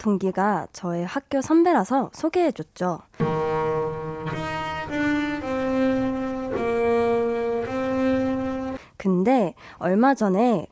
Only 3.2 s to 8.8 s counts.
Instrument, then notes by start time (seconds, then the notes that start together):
double bass
3.20 D#3
4.33 D#4
4.88 D4
5.41 C4
6.56 A#3
7.65 C4